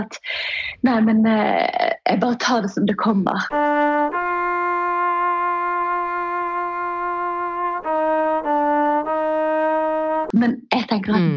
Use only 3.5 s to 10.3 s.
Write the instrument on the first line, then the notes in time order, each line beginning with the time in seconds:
trombone
3.51 D4
4.12 F4
7.84 D#4
8.44 D4
9.05 D#4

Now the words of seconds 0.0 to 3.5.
at nei, men eh, jeg bare tar det som det kommer.